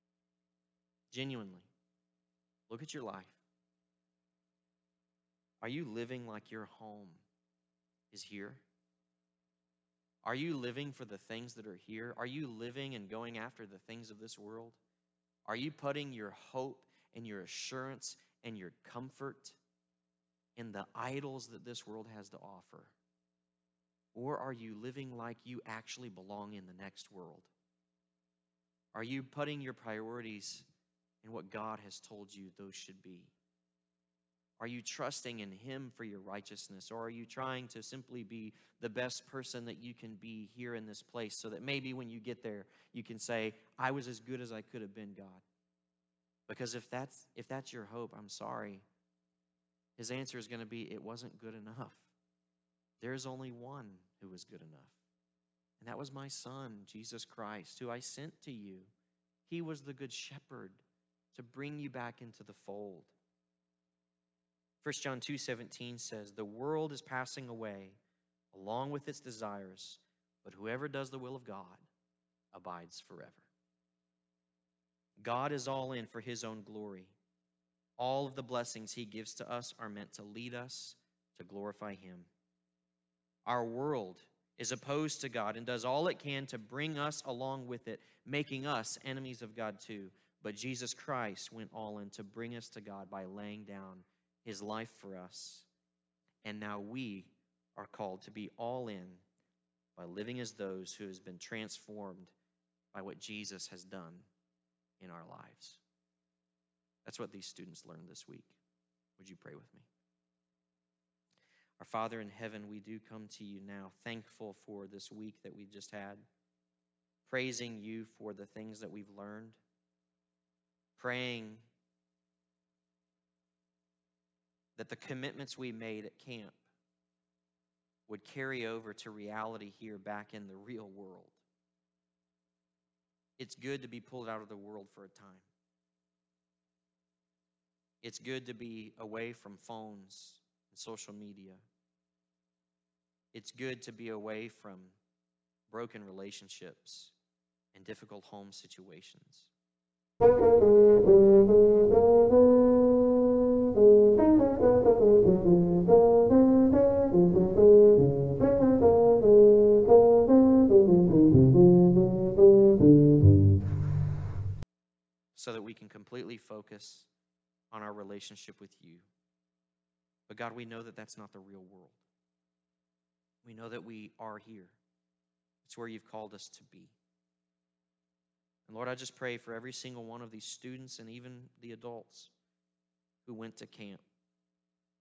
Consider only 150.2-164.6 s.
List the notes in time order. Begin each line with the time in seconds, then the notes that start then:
150.20 B3
150.41 A#3
150.60 G#3
151.05 G3
151.47 G#3
151.91 A#3
152.29 B3
153.75 G#3
154.18 D#4
154.38 C#4
154.61 B3
154.84 A#3
155.00 G#3
155.25 F#3
155.44 F3
155.88 A#3
156.29 C4
156.72 C#4
157.12 F3
157.34 F#3
157.56 G#3
157.97 C#3
158.40 C#4
158.59 C4
158.81 A#3
159.21 G#3
159.87 A#3
160.27 C4
160.69 G3
160.87 F3
161.09 D#3
161.32 C3
161.53 F3
161.94 F#3
162.36 G3
162.79 D3
163.21 G2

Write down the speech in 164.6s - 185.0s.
so that we can completely focus on our relationship with you. But God, we know that that's not the real world. We know that we are here. It's where you've called us to be. And Lord, I just pray for every single one of these students and even the adults who went to camp.